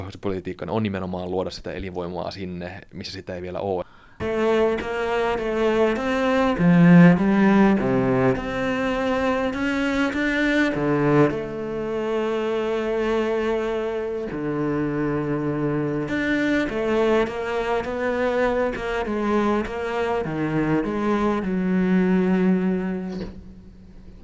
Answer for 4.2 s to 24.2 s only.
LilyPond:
\new Staff \with { instrumentName = "cello" } { \time 4/4 \tempo 4 = 101 a4 ais4 a4 c'4 | f4 g4 c4 c'4~ | c'4 cis'4 d'4 d4 | a1~ |
a4 d2. | d'4 a4 ais4 b4~ | b8 ais8 gis4 ais4 dis4 | gis4 fis2. | }